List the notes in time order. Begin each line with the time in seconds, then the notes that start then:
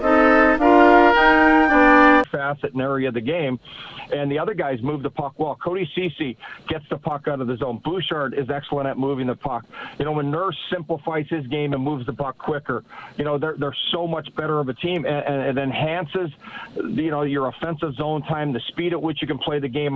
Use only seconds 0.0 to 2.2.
0.00 C4 D#4 A4 D#5
0.57 D4 F4 A#4 F5
1.13 D#4 G5
1.67 B3 D4 D5